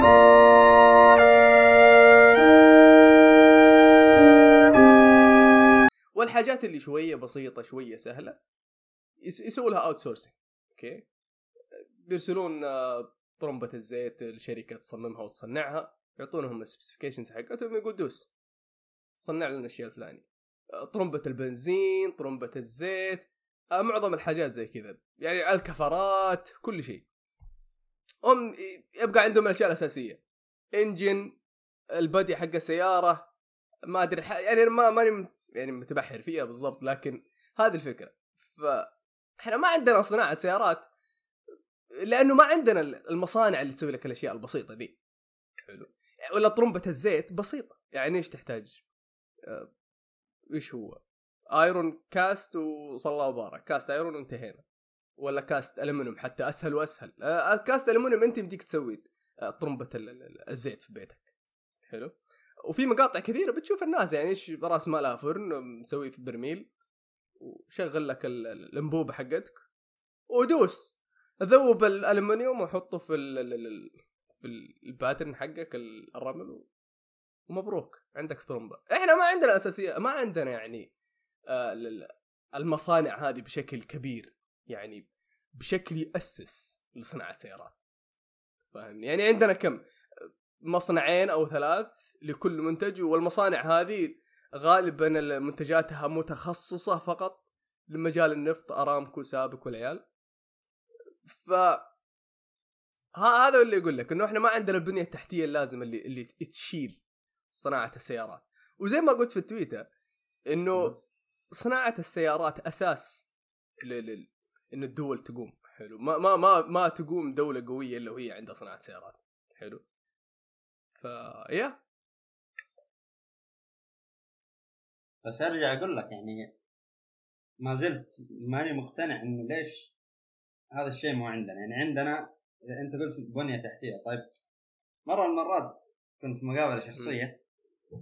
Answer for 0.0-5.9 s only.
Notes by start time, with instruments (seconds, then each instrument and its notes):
0.00 tuba A#3, trombone F4, horn D5, trumpet A#5
1.17 trombone A#4, trumpet F5
2.35 tuba D#4, horn D#5, trumpet G5
4.15 tuba D4
4.73 tuba C4, trombone G4, trumpet G#5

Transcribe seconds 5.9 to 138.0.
والحاجات اللي شوية بسيطة شوية سهلة يس- يسووا لها outsourcing okay؟ بيرسلون آه، طرمبة الزيت الشركة تصممها وتصنعها يعطونهم ال specifications حقتهم يقول دوس صنع لنا الشيء الفلاني. آه، طرمبة البنزين طرمبة الزيت آه، معظم الحاجات زي كذا. يعني الكفرات كل شيء. هم يبقى عندهم الأشياء الأساسية. engine ال body حق السيارة ما أدري يعني ما ماني يعني متبحر فيها بالضبط لكن هذه الفكرة. ف إحنا ما عندنا صناعة سيارات لأنه ما عندنا المصانع اللي تسوي لك الأشياء البسيطة دي. حلو. ولا طرمبة الزيت بسيطة. يعني إيش تحتاج؟ آه، إيش هو؟ iron cast وصلى وبارك. cast iron وانتهينا. ولا cast aluminum حتى أسهل وأسهل. آه، cast aluminum أنت يمديك تسوي آه، طرمبة ال- ال- الزيت في بيتك. حلو. وفي مقاطع كثيرة بتشوف الناس يعني إيش راس مالها فرن مسوي في برميل وشغل لك ال- ال- الأنبوبة حقتك ودوس. ذوب الالومنيوم وحطه في ال ال ال في الباترن حقك ال- الرمل ومبروك. عندك طرمبة. إحنا ما عندنا أساسية ما عندنا يعني آه ال- ال- المصانع هذه بشكل كبير. يعني بشكل يأسس لصناعة سيارات فاهمني؟ يعني عندنا كم؟ مصنعين أو ثلاث لكل منتج والمصانع هذه غالبا منتجاتها متخصصة فقط لمجال النفط أرامكو سابك والعيال ف ها هذا اللي يقول لك إنه إحنا ما عندنا البنية التحتية اللازمة اللي اللي تشيل صناعة السيارات. وزي ما قلت في التويتر إنه صناعة السيارات أساس انه الدول تقوم. حلو. ما ما ما ما تقوم دولة قوية إلا وهي عندها صناعة سيارات. حلو. ف يا بس أرجع أقول لك يعني ما زلت ماني مقتنع إنه ليش هذا الشيء مو عندنا. يعني عندنا أنت قلت بنية تحتية. طيب. مرة من المرات كنت في مقابلة شخصية.